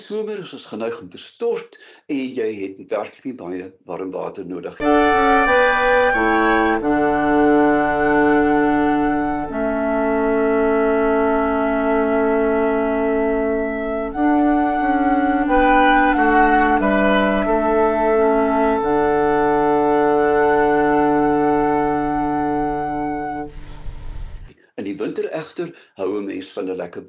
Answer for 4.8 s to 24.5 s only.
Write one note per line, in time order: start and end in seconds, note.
4.80 5.13 D4
4.80 5.47 A4
4.80 6.12 D5
4.80 5.46 F#5
5.13 5.46 C#4
5.46 6.12 B3
5.46 6.13 B4
5.46 6.79 G5
6.12 6.80 A3
6.12 6.80 E4
6.12 6.77 C#5
6.77 9.47 D3
6.77 9.47 D4
6.77 15.44 A4
6.77 9.48 F#5
9.48 14.14 A3
9.48 14.15 C#4
9.48 14.11 E5
14.11 14.80 D4
14.11 18.14 D4
14.11 15.45 F#5
14.80 15.46 C#4
15.46 16.13 B3
15.46 16.16 B4
15.46 16.12 G5
16.12 16.79 A3
16.12 16.80 F#4
16.12 16.79 F#5
16.79 17.46 G3
16.79 17.46 B4
16.79 18.79 E5
17.46 18.80 A3
17.46 23.46 A4
18.14 18.81 C#4
18.81 23.47 D3
18.81 23.48 D4
18.81 23.49 F#5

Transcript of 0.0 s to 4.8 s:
somer is ons geneig om te stort en jy het werklik nie baie warm water nodig